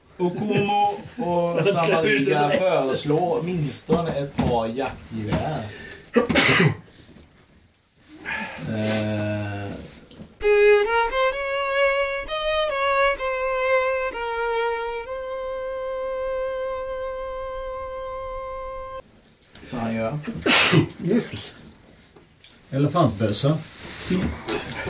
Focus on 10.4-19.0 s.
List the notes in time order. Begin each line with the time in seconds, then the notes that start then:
10.41 G#4
10.85 A#4
11.11 C5
11.32 C#5
12.27 D#5
12.69 C#5
13.18 C5
14.12 A#4
15.05 C5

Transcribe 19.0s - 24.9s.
Så han gör. Elefantbössa.